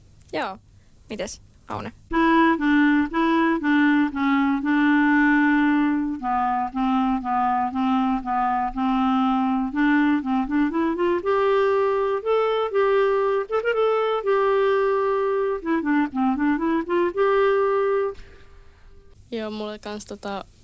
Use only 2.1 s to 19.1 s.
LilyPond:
\new Staff \with { instrumentName = "clarinet" } { \time 4/4 \tempo 4 = 120 e'4 d'4 e'4 d'4 | cis'4 d'2.~ | d'16 b4 c'4 b4 c'8.~ | c'16 b4 c'2 d'8.~ |
d'16 c'8 d'8 e'8 f'8 g'4.~ g'16~ | g'16 a'4 g'4. a'16 ais'16 a'8.~ | a'16 g'2~ g'8. e'8 d'8 | c'8 d'8 e'8 f'8 g'2 | }